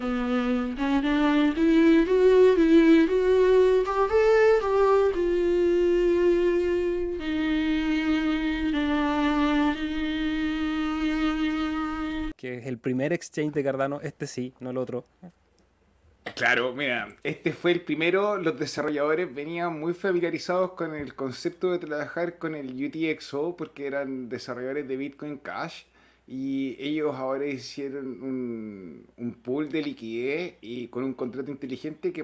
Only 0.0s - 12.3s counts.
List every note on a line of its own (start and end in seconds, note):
0.00 0.76 B3
0.77 1.03 C#4
1.03 1.54 D4
1.56 2.06 E4
2.06 2.56 F#4
2.56 3.07 E4
3.07 3.84 F#4
3.85 4.09 G4
4.09 4.60 A4
4.60 5.11 G4
5.14 7.19 F4
7.19 8.73 D#4
8.73 9.75 D4
9.75 12.31 D#4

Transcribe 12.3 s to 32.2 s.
Que es el primer exchange de Cardano, este sí, no el otro. Claro, mira, este fue el primero, los desarrolladores venían muy familiarizados con el concepto de trabajar con el UTXO porque eran desarrolladores de Bitcoin Cash y ellos ahora hicieron un, un, pool de liquidez y con un contrato inteligente que